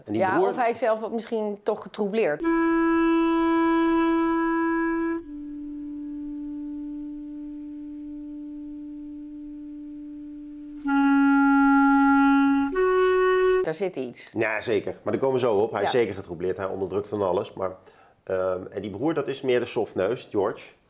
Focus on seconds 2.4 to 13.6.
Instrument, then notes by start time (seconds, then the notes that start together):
clarinet
2.40 E4
5.20 D4
10.83 C#4
12.71 F#4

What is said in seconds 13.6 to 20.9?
Daar zit iets. Ja, zeker. Maar daar komen we zo op. Hij is zeker getroubleerd. Hij onderdrukt van alles. Maar, ehm, en die broer, dat is meer de softneus, George.